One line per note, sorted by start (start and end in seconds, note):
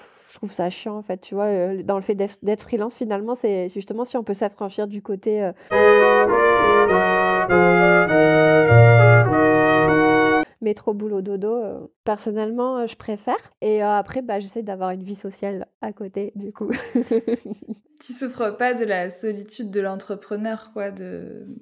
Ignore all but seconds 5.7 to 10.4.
5.70 6.30 G#3
5.70 6.00 G#4
5.70 6.27 B4
5.70 6.29 D#5
6.00 6.28 F#4
6.27 6.61 A#3
6.27 6.88 F4
6.27 7.46 A#4
6.27 6.87 D5
6.61 6.88 G#3
6.87 7.47 F#3
6.87 7.50 F#4
6.87 7.46 D#5
7.48 8.05 F3
7.48 8.09 G#4
7.48 7.77 C5
7.48 8.07 F5
7.79 8.07 D5
8.05 8.65 D#3
8.05 8.98 A#4
8.05 8.67 D#5
8.05 8.66 F#5
8.66 9.27 A#2
8.66 9.27 D5
8.66 9.26 F5
8.98 9.24 G#4
9.24 9.86 D#3
9.24 10.43 F#4
9.24 10.43 A#4
9.31 9.87 D#5
9.87 10.43 D#4
9.87 10.43 F#5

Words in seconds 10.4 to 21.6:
métro boulot dodo euh, personnellement je préfère. Et après bah j'essaie d'avoir une vie sociale à côté du coup. Tu souffres pas de la solitude de l'entrepreneur quoi de